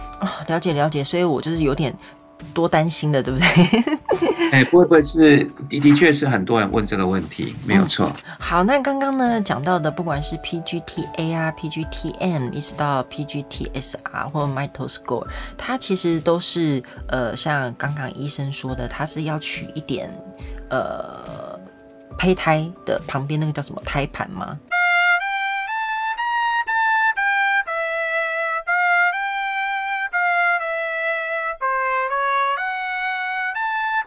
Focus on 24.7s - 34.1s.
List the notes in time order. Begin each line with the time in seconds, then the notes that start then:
24.70 F5
25.20 G5
25.67 A5
26.17 A#5
26.66 A5
27.16 G5
27.66 E5
28.66 F5
29.12 G5
30.12 F5
30.59 E5
31.60 C5
32.09 C#5
32.56 F#5
33.55 A5